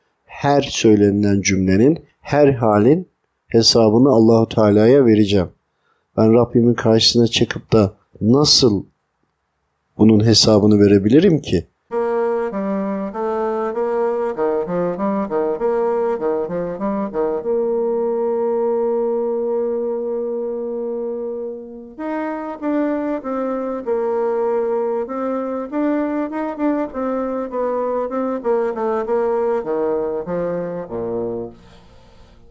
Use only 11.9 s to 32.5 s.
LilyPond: \new Staff \with { instrumentName = "bassoon" } { \time 4/4 \tempo 4 = 98 ais4 g4 a4 ais4 | dis8 f8 g8 dis8 ais4 dis8 f8 | g8 dis8 ais2.~ | ais1~ |
ais8 dis'4 d'4 c'4 ais8~ | ais4. c'4 d'4 dis'8 | d'8 c'4 b4 c'8 ais8 a8 | ais4 dis4 f4 ais,4 | }